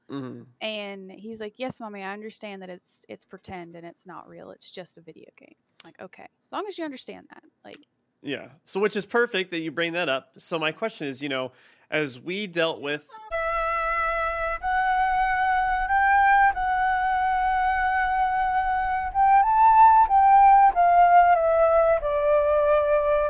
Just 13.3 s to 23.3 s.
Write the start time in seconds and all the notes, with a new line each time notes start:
13.30 E5
14.60 F#5
15.87 G5
16.54 F#5
19.12 G5
19.42 A5
20.08 G5
20.74 F5
21.35 E5
22.00 D5